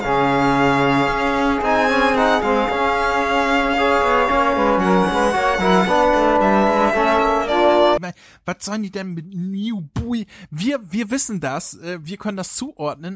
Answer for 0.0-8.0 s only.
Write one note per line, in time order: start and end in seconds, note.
0.00 1.07 C#3
0.00 1.62 C#4
0.00 3.75 G#4
0.00 1.59 F5
1.07 1.60 C#4
1.61 2.40 C4
1.61 1.89 D#4
1.61 2.16 G#5
1.89 2.15 C#4
2.15 2.42 D#4
2.15 2.41 F#5
2.41 2.68 G#3
2.41 2.69 C4
2.41 4.79 F5
2.69 4.01 C#4
2.69 3.76 C#4
3.76 4.27 G#4
3.76 4.55 C#5
4.01 4.28 B3
4.27 4.56 A#3
4.27 5.32 C#4
4.55 4.77 G#3
4.55 4.81 B4
4.77 5.04 F#3
4.77 5.10 A#4
4.77 6.38 F#5
5.10 5.35 G#3
5.10 5.33 B4
5.32 5.58 A#3
5.32 5.59 F#4
5.32 5.58 C#5
5.58 5.85 F#3
5.58 5.87 E4
5.58 5.85 A#4
5.86 6.13 B3
5.86 6.94 D4
5.86 6.91 B4
6.14 6.40 A3
6.40 6.67 G3
6.40 7.47 E5
6.67 6.93 G#3
6.91 7.20 A3
6.91 7.48 C#4
6.91 7.44 A4
7.20 7.98 A#3
7.47 7.98 D4
7.47 7.98 F4
7.47 7.98 D5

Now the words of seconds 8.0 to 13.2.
mein, was sollen die denn mit New Bui? Wir, wir wissen das, äh, wir können das zuordnen,